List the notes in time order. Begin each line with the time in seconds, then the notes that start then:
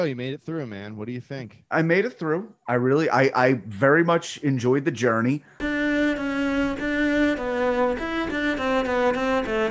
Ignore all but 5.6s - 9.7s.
5.60 D4
6.16 C#4
6.79 D4
7.37 B3
7.99 E4
8.30 D4
8.57 C4
8.85 B3
9.14 C4
9.46 A3